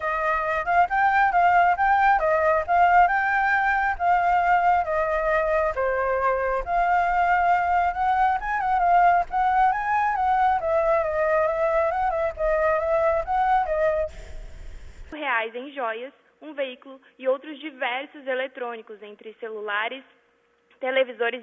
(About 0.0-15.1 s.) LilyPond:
\new Staff \with { instrumentName = "flute" } { \time 4/4 \tempo 4 = 136 dis''4. f''8 g''4 f''4 | g''4 dis''4 f''4 g''4~ | g''4 f''2 dis''4~ | dis''4 c''2 f''4~ |
f''2 fis''4 gis''8 fis''8 | f''4 fis''4 gis''4 fis''4 | e''4 dis''4 e''4 fis''8 e''8 | dis''4 e''4 fis''4 dis''4 | }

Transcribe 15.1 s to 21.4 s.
reais em joias, um veículo e outros diversos eletrônicos, entre celulares, televisores